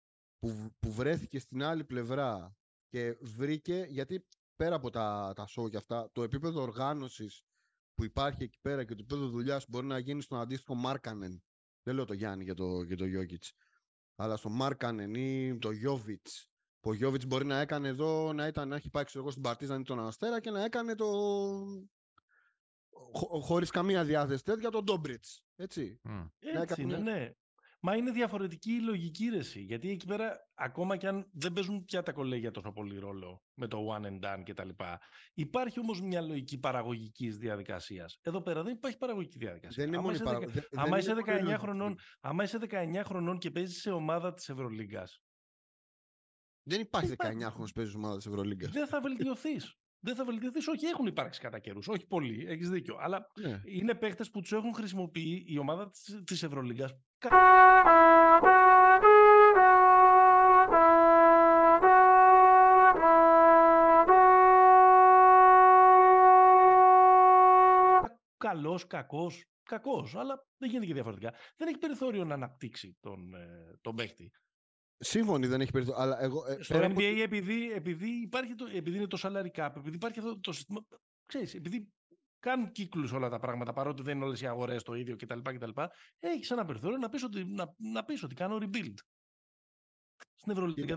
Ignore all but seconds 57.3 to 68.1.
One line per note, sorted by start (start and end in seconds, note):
57.31 57.85 F#4
57.85 58.42 E4
58.44 59.01 F#4
59.02 59.55 G#4
59.55 60.68 F#4
60.71 61.82 E4
61.82 62.95 F#4
62.95 64.07 E4
64.07 68.03 F#4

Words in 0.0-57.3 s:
που, β- που βρέθηκε στην άλλη πλευρά και βρήκε, γιατί πέρα από τα, τα show και αυτά, το επίπεδο οργάνωσης που υπάρχει εκεί πέρα και το επίπεδο δουλειάς μπορεί να γίνει στον αντίστοιχο Μάρκανεν. Δεν λέω το Γιάννη για το, για το Jokic. Αλλά στο Μάρκανεν ή το Jovic. Που ο Jovic μπορεί να έκανε εδώ, να, ήταν, να έχει πάει ξέρω εγώ, στην Παρτίζαν ή τον Αστέρα και να έκανε το. Χω, χωρίς καμία διάθεση τέτοια τον Ντόμπριτς. Έτσι. Μμ. Έτσι είναι, κάποια- ναι. Μα είναι διαφορετική η λογική ρεση. Γιατί εκεί πέρα, ακόμα και αν δεν παίζουν πια τα κολέγια τόσο πολύ ρόλο με το one and done κτλ. Υπάρχει όμως μια λογική παραγωγικής διαδικασίας. Εδώ πέρα δεν υπάρχει παραγωγική διαδικασία. Δεν είναι Άμα μόνο η είσαι παρα- δεκα- δεν- άμα δεν είσαι είναι μόνο η 19 λογική. χρονών, άμα είσαι 19 χρονών και παίζεις σε ομάδα της Ευρωλίγκας, Δεν υπάρχει Δεν 19 υπάρχει. χρόνος παίζεις ομάδα της Ευρωλίγκας. δεν θα βελτιωθείς. δεν θα βελτιωθείς. Όχι, έχουν υπάρξει κατά καιρού. Όχι πολύ, έχεις δίκιο. Αλλά Ναι. είναι παίχτε που τους έχουν χρησιμοποιεί η ομάδα της Ευρωλίγκας.